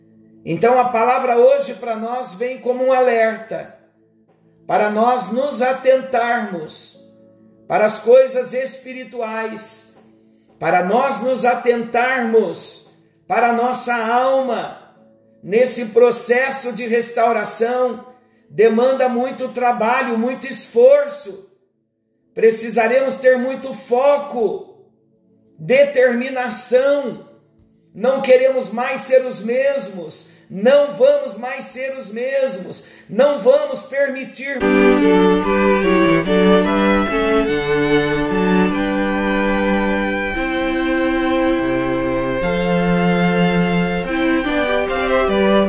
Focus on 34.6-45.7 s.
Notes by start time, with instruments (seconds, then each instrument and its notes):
34.60 cello G3, viola B3, violin D4 G4
35.00 cello F#3, viola D4, violin A4
35.43 cello G3, violin G4 B4
35.82 cello F#3, viola E4, violin C#5
36.06 cello E3
36.24 cello F#3, viola D4, violin A4 D5
36.64 cello G3, violin B4 E5
37.08 cello A3, viola C#4, violin A4
37.45 cello D3, viola D4, violin F#5
38.29 cello F#3, violin A5
38.69 cello G3, violin B4 G5
40.34 cello C4, viola E4, violin C5
41.58 cello C3
42.41 cello F3, viola A4, violin F5
44.03 cello C4, viola E4, violin G5
44.44 cello B3, viola D4, violin D5
44.66 viola G4
44.88 cello C4, violin C5 F5
45.01 violin C5 D5
45.09 violin E5
45.27 cello G3, violin B4 D5